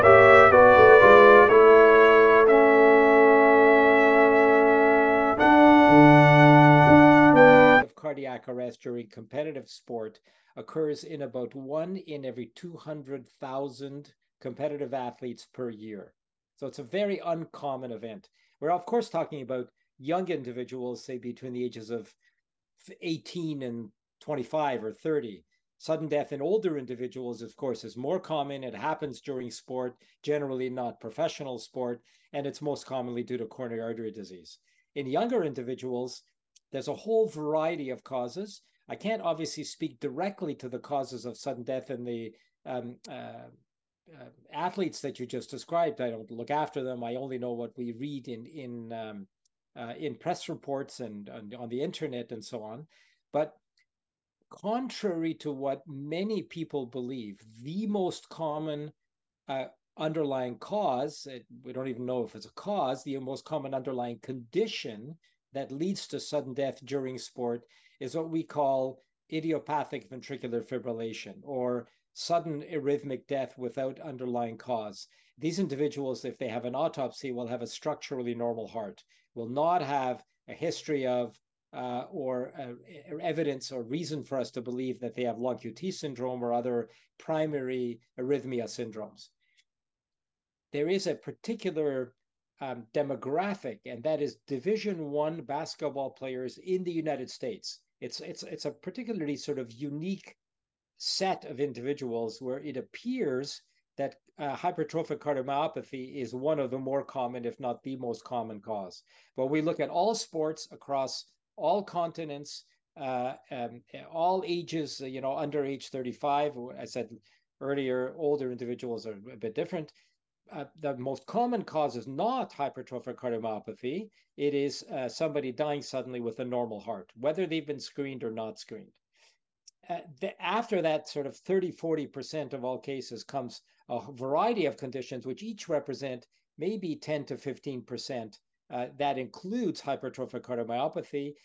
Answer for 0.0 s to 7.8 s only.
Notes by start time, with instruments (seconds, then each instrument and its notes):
0.00 tuba A#3, trombone G4, horn C#5, trumpet E5
0.50 tuba B3, trombone F#4, horn B4, trumpet D5
0.76 tuba A3
1.00 tuba G#3, trombone F4
1.47 tuba A3, trombone E4, horn A4, trumpet C#5
2.47 trombone C#4, trumpet E5
5.37 trombone D4, tuba D4, trumpet F#5
5.88 tuba D3
6.87 tuba D4
7.33 tuba B3, horn B4, trumpet G5